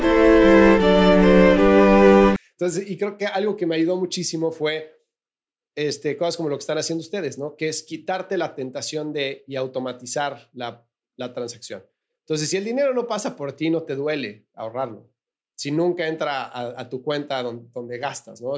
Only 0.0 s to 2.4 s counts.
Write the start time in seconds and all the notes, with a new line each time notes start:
0.00 A3 E4 A4 C5
0.43 G3
0.78 F#3 D4 D5
1.21 C5
1.56 G3 G4 B4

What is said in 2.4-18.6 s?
Entonces, y creo que algo que me ayudó muchísimo fue este, cosas como lo que están haciendo ustedes, ¿no? Que es quitarte la tentación de y automatizar la, la transacción. Entonces, si el dinero no pasa por ti, no te duele ahorrarlo si nunca entra a, tu cuenta donde, gastas, ¿no?